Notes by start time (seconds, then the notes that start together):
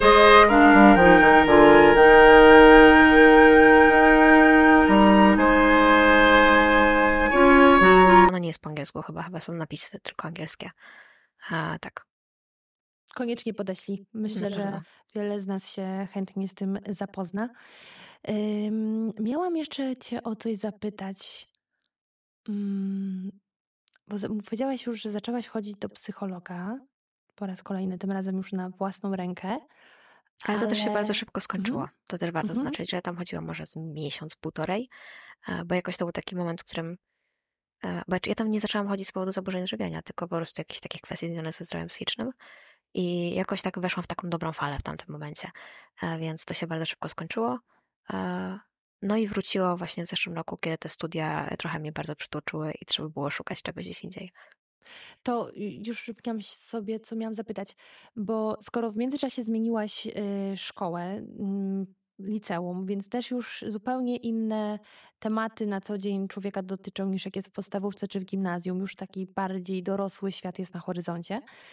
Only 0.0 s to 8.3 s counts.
0.00 G#3 G#4 C5 D#5
0.48 D4 A#4 F5
0.74 G3
0.95 F3 D#4 G5
1.20 D#3
1.45 D3 F4 G#5
1.94 D#3 D#4 G5
3.88 D#4
4.87 G3 A#5
5.36 G#3 C5 G#5
7.30 C#4 F4 C#5
7.80 F#3 F#4 A#5
8.06 F4